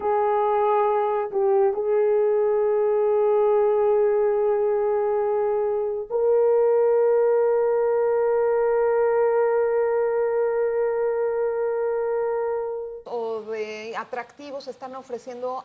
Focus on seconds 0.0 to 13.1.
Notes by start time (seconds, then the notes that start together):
0.00 G#4
1.31 G4
1.73 G#4
6.10 A#4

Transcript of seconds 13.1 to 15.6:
o de atractivos están ofreciendo